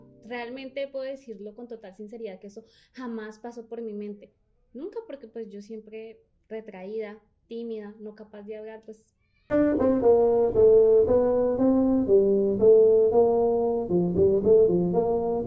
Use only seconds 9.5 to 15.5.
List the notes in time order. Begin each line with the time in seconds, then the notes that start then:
9.50 D4
9.79 C4
10.01 A#3
10.54 A3
11.07 B3
11.58 C4
12.07 G3
12.59 A3
13.11 A#3
13.89 F3
14.16 G3
14.44 A3
14.67 F3
14.93 A#3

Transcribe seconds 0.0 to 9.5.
realmente puedo decirlo con total sinceridad que eso jamás pasó por mi mente. Nunca porque pues yo siempre retraída, tímida, no capaz de hablar, pues